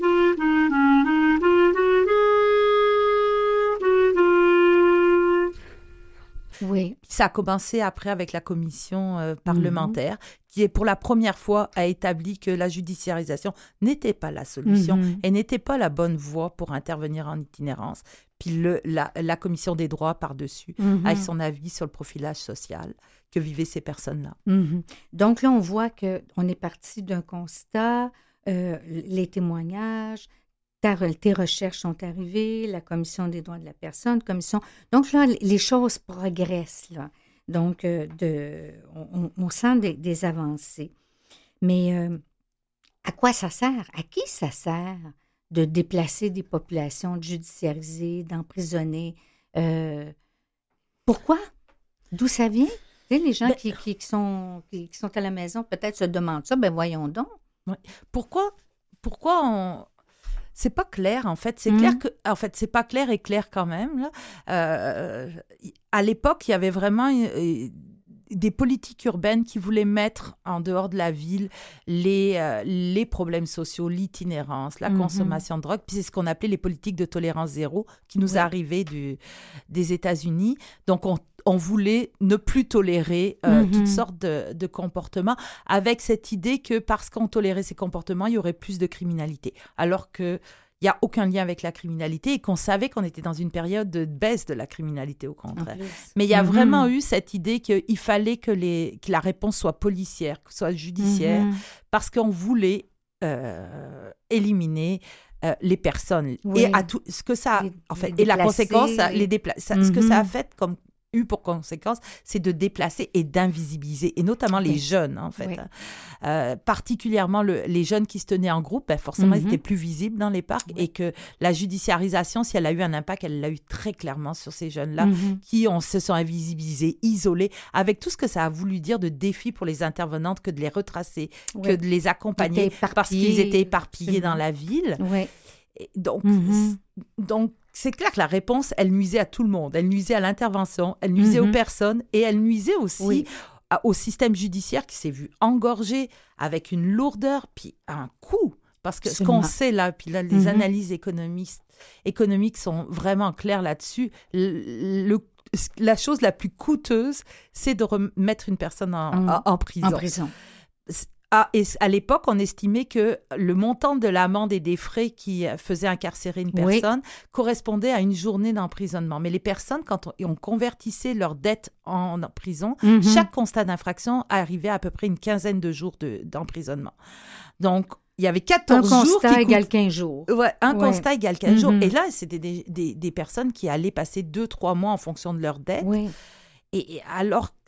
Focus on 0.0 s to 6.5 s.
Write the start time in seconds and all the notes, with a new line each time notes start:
0.00 F4
0.37 D#4
0.69 C#4
1.04 D#4
1.40 F4
1.73 F#4
2.05 G#4
3.80 F#4
4.13 F4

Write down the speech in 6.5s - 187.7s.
Oui. Ça a commencé après avec la commission euh, parlementaire qui, est pour la première fois, a établi que la judiciarisation n'était pas la solution mhm. et n'était pas la bonne voie pour intervenir en itinérance. Puis le, la, la commission des droits par-dessus, mhm. avec son avis sur le profilage social que vivaient ces personnes-là. Mhm. Donc là, on voit qu'on est parti d'un constat euh, les témoignages, tes recherches sont arrivées, la commission des droits de la personne, commission. Donc là, les choses progressent là. Donc, euh, de, on, sent des, avancées. Mais euh, à quoi ça sert? À qui ça sert de déplacer des populations, de judiciariser, d'emprisonner? pourquoi? D'où ça vient? les gens ben qui, qui, sont, qui, sont à la maison peut-être se demandent ça. Ben voyons donc. Pourquoi, pourquoi on... C'est pas clair en fait. C'est clair mmh. que, en fait, c'est pas clair et clair quand même. Là. Euh, à l'époque, il y avait vraiment euh, des politiques urbaines qui voulaient mettre en dehors de la ville les, euh, les problèmes sociaux, l'itinérance, la mmh consommation de drogue. Puis c'est ce qu'on appelait les politiques de tolérance zéro qui nous arrivaient du, des États-Unis. Donc on on voulait ne plus tolérer euh, toutes mhm. sortes de, comportements avec cette idée que parce qu'on tolérait ces comportements, il y aurait plus de criminalité. Alors que il n'y a aucun lien avec la criminalité et qu'on savait qu'on était dans une période de baisse de la criminalité au contraire. Mais il y a mhm. vraiment eu cette idée qu'il fallait que, les, que la réponse soit policière, que soit judiciaire, mhm. parce qu'on voulait euh, éliminer euh, les personnes et à tout ce que ça en fait et la conséquence les ce que ça a fait comme eu pour conséquence, c'est de déplacer et d'invisibiliser, et notamment les jeunes, en fait. Euh, particulièrement les jeunes qui se tenaient en groupe, ben forcément, ils mhm. étaient plus visibles dans les parcs, et que la judiciarisation, si elle a eu un impact, elle l'a eu très clairement sur ces jeunes-là, mhm. qui ont, se sont invisibilisés, isolés, avec tout ce que ça a voulu dire de défi pour les intervenantes que de les retracer, que de les accompagner, parce qu'ils étaient éparpillés dans la ville. donc, mhm. donc c'est clair que la réponse, elle nuisait à tout le monde. Elle nuisait à l'intervention, elle nuisait aux mhm. personnes et elle nuisait aussi au système judiciaire qui s'est vu engorgé avec une lourdeur puis un coût. Parce que ce qu'on sait là, puis là, les mhm. analyses économistes, économiques sont vraiment claires là-dessus. la chose la plus coûteuse, c'est de remettre une personne en, en prison. En prison. Ah, et à l'époque, on estimait que le montant de l'amende et des frais qui faisaient incarcérer une personne correspondait à une journée d'emprisonnement. Mais les personnes, quand on, convertissait leur dette en prison, mhm. chaque constat d'infraction arrivait à, peu près une quinzaine de jours d'emprisonnement. Donc, il y avait 14 jours. Un constat égale 15 jours. Ouais, un constat égale 15 jours. Mhm. Et là, c'était des, des, des, personnes qui allaient passer deux, trois mois en fonction de leur dette. Oui. Et alors